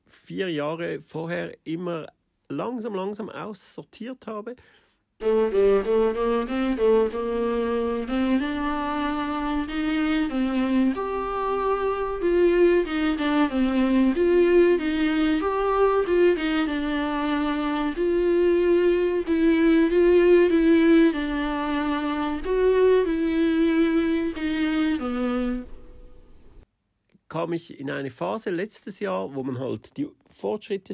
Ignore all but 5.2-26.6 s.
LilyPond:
\new Staff \with { instrumentName = "viola" } { \time 4/4 \tempo 4 = 94 a8 g8 a8 ais8 c'8 a8 ais4~ | ais8 c'8 d'2 dis'4 | c'4 g'2 f'4 | dis'8 d'8 c'4 f'4 dis'4 |
g'4 f'8 dis'8 d'2 | f'2 e'4 f'4 | e'4 d'2 fis'4 | e'2 dis'4 b4 | }